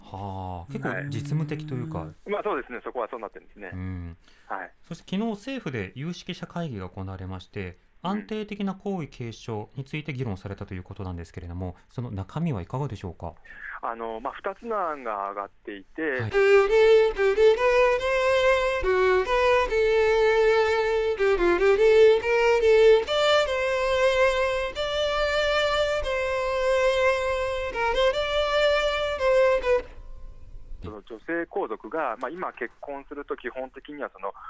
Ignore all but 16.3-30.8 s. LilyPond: \new Staff \with { instrumentName = "violin" } { \time 4/4 \tempo 4 = 142 g'4 a'4 g'8 a'8 b'4 | c''2 fis'4 b'4 | a'2.~ a'8 g'8 | f'8 g'8 a'4 ais'4 a'4 |
d''4 c''2. | d''2. c''4~ | c''2. ais'8 c''8 | d''2~ d''8 c''4 b'8 | }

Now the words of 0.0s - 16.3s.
はあ。結構実務的というか、まあそうですね、そこはそうなってるんですね。うん、はい。そして昨日政府で有識者会議が行われまして安定的な皇位継承について議論されたということなんですけれどもその中身はいかがでしょうか？あのまあ、2つの案が上がっていて、はい。